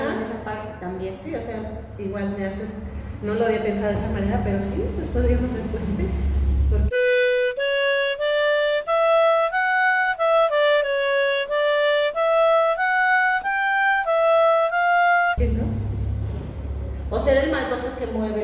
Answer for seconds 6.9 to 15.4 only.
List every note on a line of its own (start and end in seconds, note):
6.91 7.56 B4
7.57 8.18 C#5
8.18 8.83 D5
8.86 9.51 E5
9.51 10.16 F#5
10.17 10.50 E5
10.50 10.82 D5
10.82 11.48 C#5
11.48 12.14 D5
12.14 12.76 E5
12.76 13.42 F#5
13.42 14.05 G5
14.05 14.70 E5
14.70 15.35 F5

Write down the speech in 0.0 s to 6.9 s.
Ajá. en esa parte también. Sí, o sea, igual me haces, no lo había pensado de esa manera, pero sí, pues podríamos ser puentes. ¿Por